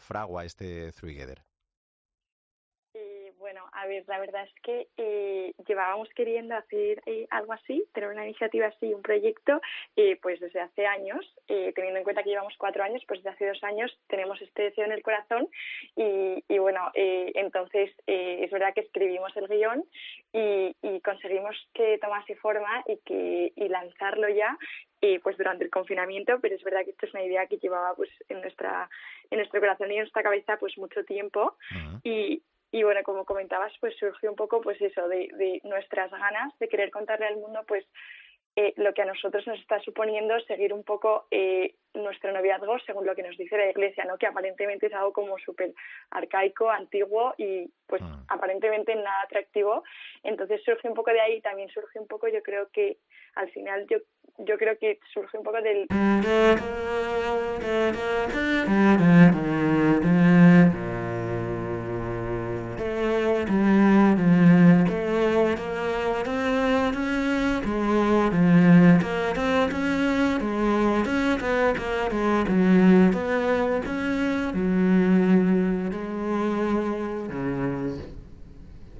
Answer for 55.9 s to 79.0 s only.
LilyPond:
\new Staff \with { instrumentName = "cello" } { \time 4/4 \tempo 4 = 87 g8 a8 ais4. a8 ais8 d'8 | g8 f8 dis4 f4 ais,4~ | ais,2 a4 g4 | f4 a4 ais4 c'4 |
cis'4 gis4 f4 ais8 c'8 | cis'4 gis4 cis'8 b8 ais8 gis8 | fis4 b4 cis'4 fis4~ | fis4 gis2 cis4 | }